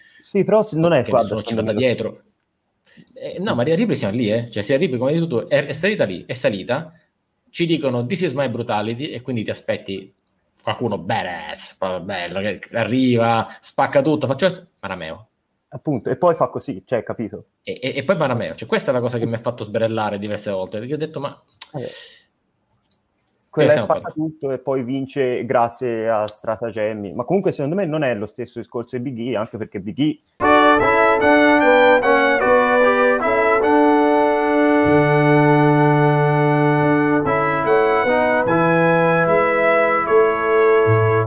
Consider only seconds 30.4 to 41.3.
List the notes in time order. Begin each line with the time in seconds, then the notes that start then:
30.40 D4 F#4 A4 D5
30.79 C#4 E4 E5
31.20 D4 F#5
31.60 B3 B4 G5
32.01 A#3 C#4 C#5 F#5
32.39 B3 F#4 B4 D5
32.82 G4
33.20 C#4 E4 A4 E5
33.61 D4 F#5
34.85 D3
36.82 D4
37.24 C#4 E4 E5
37.64 A3 C#5 F#5
38.03 B3 D#4 B4
38.46 E3 E4 G#5
39.26 G#3 E5
40.06 A3 A4 C#5
40.86 A2